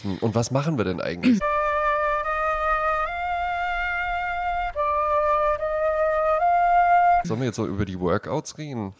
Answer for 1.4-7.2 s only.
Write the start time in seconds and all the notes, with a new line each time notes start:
1.40 D5
2.23 D#5
3.06 F5
4.74 D5
5.58 D#5
6.38 F5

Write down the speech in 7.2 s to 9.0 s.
Sollen wir jetzt so über die Workouts reden?